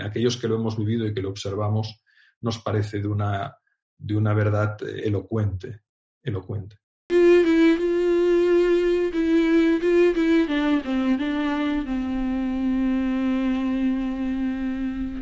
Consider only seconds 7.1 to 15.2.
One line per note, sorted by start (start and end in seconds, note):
7.10 7.44 F4
7.44 7.77 E4
7.77 9.12 F4
9.13 9.80 E4
9.81 10.14 F4
10.15 10.47 E4
10.47 10.81 D4
10.84 11.18 C4
11.18 11.85 D4
11.85 15.22 C4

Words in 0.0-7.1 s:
aquellos que lo hemos vivido y que lo observamos nos parece de una, de una verdad eh, elocuente, elocuente.